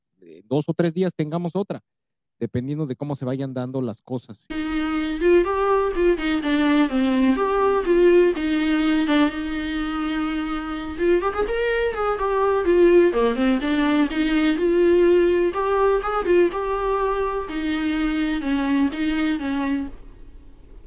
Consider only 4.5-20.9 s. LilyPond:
\new Staff \with { instrumentName = "viola" } { \time 4/4 \tempo 4 = 125 dis'4. f'8 g'4 f'8 dis'8 | d'4 c'4 g'4 f'4 | dis'4. d'8 dis'2~ | dis'4. f'8 g'16 gis'16 ais'4 gis'8 |
g'4 f'4 ais8 c'8 d'4 | dis'4 f'2 g'4 | gis'8 f'8 g'2 dis'4~ | dis'4 cis'4 dis'4 cis'4 | }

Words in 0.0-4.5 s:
eh, dos o tres días tengamos otra, dependiendo de cómo se vayan dando las cosas.